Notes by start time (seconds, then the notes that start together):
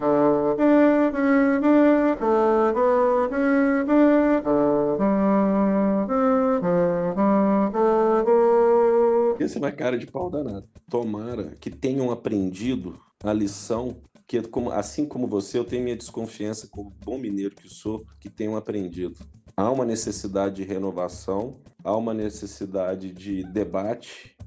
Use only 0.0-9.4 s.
0.00 D3
0.57 D4
1.12 C#4
1.61 D4
2.20 A3
2.73 B3
3.30 C#4
3.87 D4
4.43 D3
4.98 G3
6.07 C4
6.61 F3
7.15 G3
7.72 A3
8.24 A#3